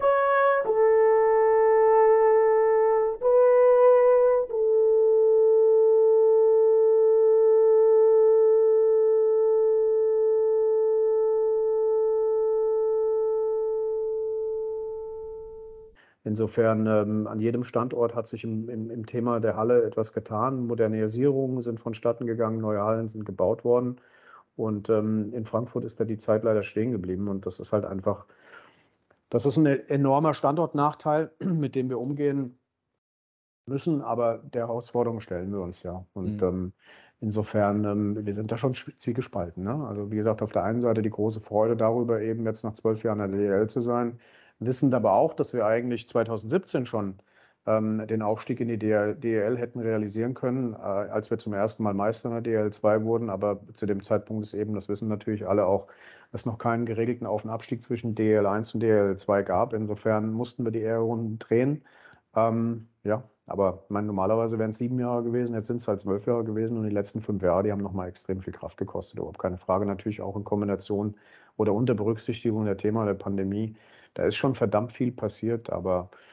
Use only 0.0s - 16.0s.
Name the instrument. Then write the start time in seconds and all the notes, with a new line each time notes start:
horn
0.00 C#5
0.65 A4
3.21 B4
4.49 A4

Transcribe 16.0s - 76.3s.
Insofern ähm, an jedem Standort hat sich im, im, im, Thema der Halle etwas getan. Modernisierungen sind vonstatten gegangen, neue Hallen sind gebaut worden. Und ähm, in Frankfurt ist da die Zeit leider stehen geblieben. Und das ist halt einfach, das ist ein enormer Standortnachteil, mit dem wir umgehen müssen. Aber der Herausforderung stellen wir uns ja. Und mhm. ähm, insofern, ähm, wir sind da schon zwiegespalten. Ne? Also wie gesagt, auf der einen Seite die große Freude darüber, eben jetzt nach zwölf Jahren in der DL zu sein wissen aber auch, dass wir eigentlich 2017 schon ähm, den Aufstieg in die DL hätten realisieren können, äh, als wir zum ersten Mal Meister in der DL2 wurden. Aber zu dem Zeitpunkt ist eben, das wissen natürlich alle auch, dass es noch keinen geregelten Auf- und Abstieg zwischen DL1 und DL2 gab. Insofern mussten wir die Ehrrunden drehen. Ähm, ja, aber meine, normalerweise wären es sieben Jahre gewesen, jetzt sind es halt zwölf Jahre gewesen und die letzten fünf Jahre, die haben nochmal extrem viel Kraft gekostet. Überhaupt keine Frage. Natürlich auch in Kombination oder unter Berücksichtigung der Thema der Pandemie. Da ist schon verdammt viel passiert, aber